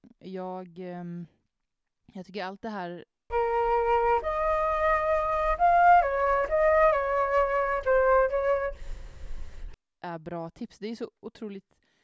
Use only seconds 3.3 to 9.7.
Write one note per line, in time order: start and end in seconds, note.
3.30 4.20 A#4
4.22 5.57 D#5
5.58 6.01 F5
6.01 6.47 C#5
6.49 6.92 D#5
6.92 7.82 C#5
7.85 8.29 C5
8.29 8.74 C#5